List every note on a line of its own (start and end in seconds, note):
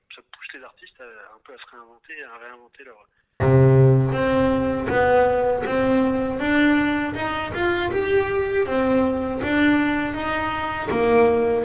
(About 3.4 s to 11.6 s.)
3.40 4.12 C3
4.12 4.87 C4
4.88 5.63 B3
5.66 6.39 C4
6.39 7.14 D4
7.14 7.52 D#4
7.54 7.91 F4
7.91 8.66 G4
8.66 9.41 C4
9.42 10.13 D4
10.13 10.88 D#4
10.90 11.64 A#3